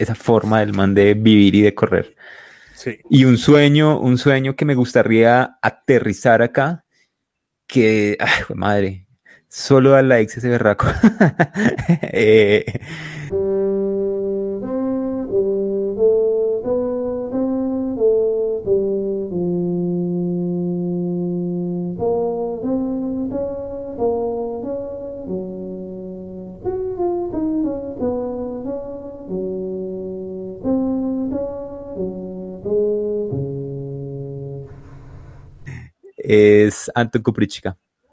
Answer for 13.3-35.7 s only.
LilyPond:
\new Staff \with { instrumentName = "tuba" } { \time 4/4 \tempo 4 = 90 g2 c'4 g4 | a4 b4 c'4 a4 | g4 f2.~ | f4 ais4 c'4 cis'4 |
ais4 cis'4 fis2 | fis'8 f'8 dis'8 cis'8 b4 cis'4 | fis2 c'4 cis'4 | fis4 gis4 cis2 | }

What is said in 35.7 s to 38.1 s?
es Anton Kuprichka.